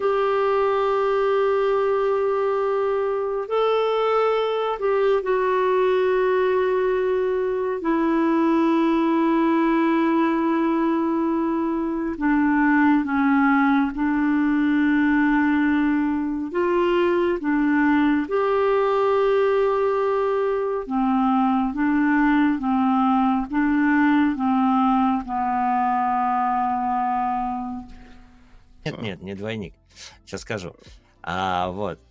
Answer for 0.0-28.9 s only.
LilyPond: \new Staff \with { instrumentName = "clarinet" } { \time 4/4 \tempo 4 = 69 g'1 | a'4. g'8 fis'2~ | fis'4 e'2.~ | e'2 d'4 cis'4 |
d'2. f'4 | d'4 g'2. | c'4 d'4 c'4 d'4 | c'4 b2. | }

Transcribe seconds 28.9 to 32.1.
Нет, нет, нет, не двойник. Сейчас скажу. А, вот.